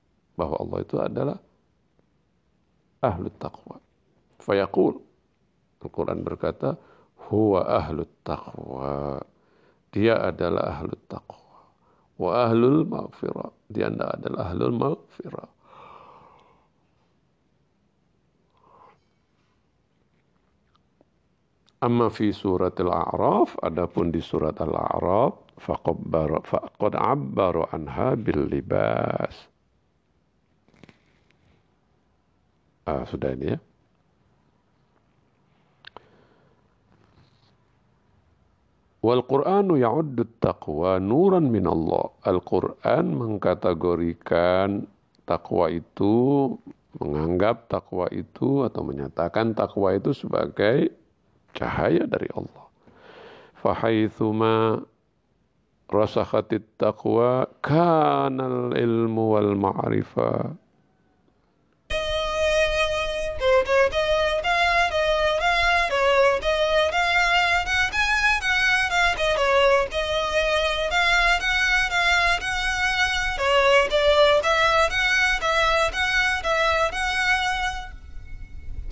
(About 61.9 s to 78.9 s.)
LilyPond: \new Staff \with { instrumentName = "violin" } { \time 4/4 \tempo 4 = 120 dis''2. c''8 cis''8 | dis''4 f''4 dis''4 f''4 | cis''4 dis''4 f''4. fis''8 | gis''4 fis''4 f''8 dis''8 cis''4 |
dis''2 f''4 fis''4 | f''4 fis''2 cis''4 | d''4 e''4 fis''4 e''4 | fis''4 e''4 fis''2 | }